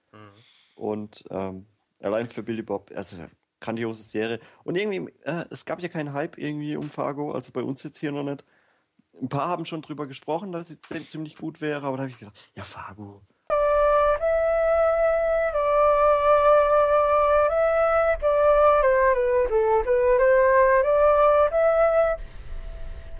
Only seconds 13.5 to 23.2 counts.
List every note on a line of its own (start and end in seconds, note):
13.50 14.17 D5
14.19 15.53 E5
15.53 17.49 D5
17.49 18.15 E5
18.22 18.82 D5
18.82 19.14 C5
19.14 19.47 B4
19.49 19.83 A4
19.85 20.18 B4
20.18 20.83 C5
20.83 21.49 D5
21.50 22.17 E5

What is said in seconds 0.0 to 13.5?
Mhm. Und ähm, allein für Billy Bob, also grandiose Serie. Und irgendwie, äh, es gab ja keinen Hype irgendwie um Fargo, also bei uns jetzt hier noch nicht. Ein paar haben schon drüber gesprochen, dass es zi- ziemlich gut wäre, aber da habe ich gedacht, ja, Fargo.